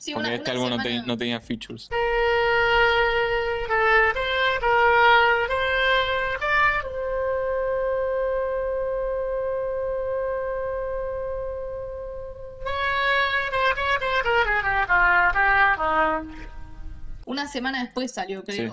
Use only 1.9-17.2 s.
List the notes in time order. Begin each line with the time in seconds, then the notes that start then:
1.91 A#4
3.68 A4
4.15 C5
4.61 A#4
5.48 C5
6.40 D5
6.83 C5
12.65 C#5
13.51 C5
13.76 C#5
14.01 C5
14.24 A#4
14.45 G#4
14.63 G4
14.88 F4
15.34 G4
15.77 D#4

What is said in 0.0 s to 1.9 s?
Sí, porque una- este álbum no, tenía features.